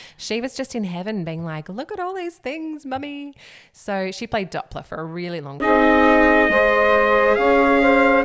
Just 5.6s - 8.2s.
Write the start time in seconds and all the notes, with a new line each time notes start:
5.60 C4 D#4 G#4 D#5
6.49 G#3 G#4 C5
7.35 C#4 C#5 F5
7.81 C5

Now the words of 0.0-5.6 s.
she was just in heaven, being like, "Look at all these things, mummy." So she played Doppler for a really long